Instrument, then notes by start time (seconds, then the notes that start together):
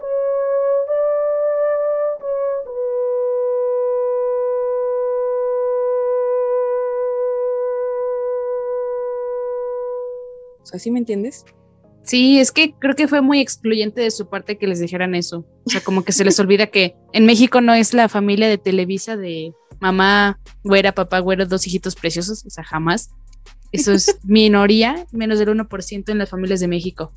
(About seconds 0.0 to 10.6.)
horn
0.00 C#5
0.87 D5
2.20 C#5
2.66 B4